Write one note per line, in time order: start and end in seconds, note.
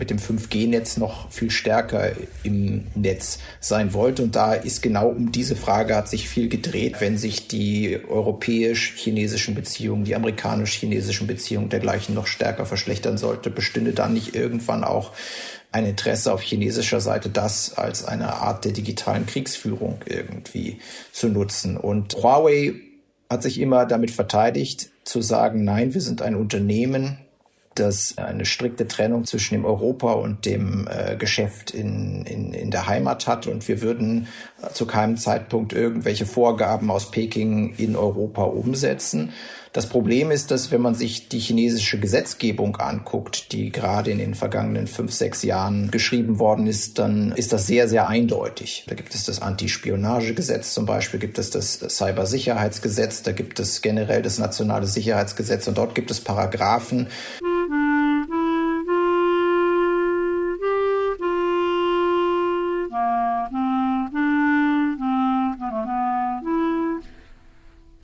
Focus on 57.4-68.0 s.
57.40 57.67 F4
57.67 58.25 D4
58.27 58.84 E4
58.84 60.58 F4
60.58 61.16 G4
61.19 62.89 F4
62.89 63.48 A#3
63.50 64.08 C4
64.11 64.96 D4
64.96 65.55 C4
65.57 65.70 B3
65.70 65.84 A3
65.84 66.41 B3
66.41 67.00 E4